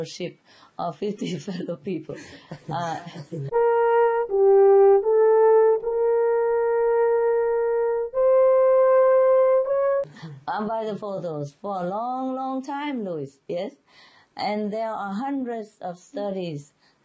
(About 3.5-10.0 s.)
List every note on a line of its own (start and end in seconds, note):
3.51 4.28 A#4
4.29 5.02 G4
5.02 5.79 A4
5.83 8.13 A#4
8.13 9.65 C5
9.65 10.03 C#5